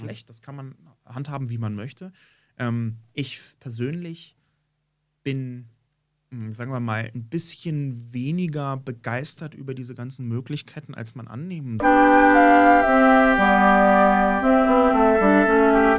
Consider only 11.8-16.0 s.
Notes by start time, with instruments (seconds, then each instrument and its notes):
11.80 bassoon B3, clarinet D4, oboe G4, flute G5
12.34 flute F5
12.82 clarinet C4, bassoon C4, flute E5
13.37 bassoon G3, clarinet B3, flute D5
14.40 clarinet C4, bassoon C4, flute E5
14.66 bassoon B3
14.92 bassoon A3, oboe A4
15.19 bassoon G3, clarinet D4
15.45 bassoon A3, clarinet C#4
15.73 oboe G4